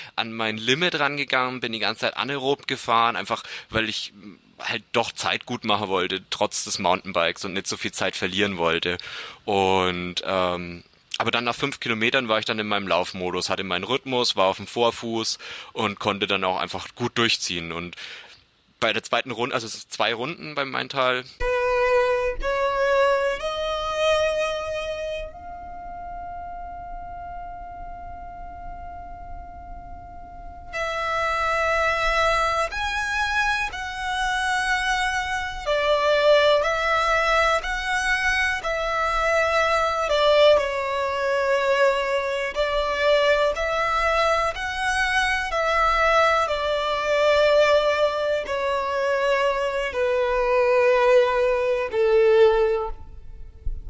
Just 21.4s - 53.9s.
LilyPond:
\new Staff \with { instrumentName = "violin" } { \time 4/4 \tempo 4 = 61 b'4 cis''4 dis''2 | f''1~ | f''4. e''2 gis''8~ | gis''8 fis''2 d''4 e''8~ |
e''8 fis''4 e''4. d''8 cis''8~ | cis''4. d''4 e''4 fis''8~ | fis''8 e''4 d''2 cis''8~ | cis''4 b'2 a'4 | }